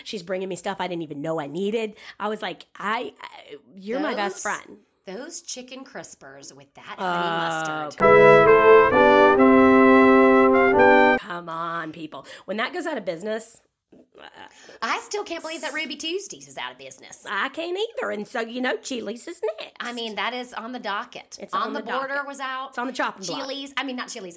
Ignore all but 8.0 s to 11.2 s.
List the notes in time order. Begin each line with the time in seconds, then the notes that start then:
8.00 G#3 E4 B4 E5
8.44 A3 A4 C5
8.91 B3 D4 G4 D5
9.36 C4 E5
10.53 F5
10.71 B3 D4
10.77 G5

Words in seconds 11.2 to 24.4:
come on, people. When that goes out of business, I still can't believe that Ruby Tuesdays is out of business. I can't either. And so, you know, Chili's is next. I mean, that is on the docket. It's on, on the, the border was out. It's on the chopping block. Chili's. I mean, not Chili's.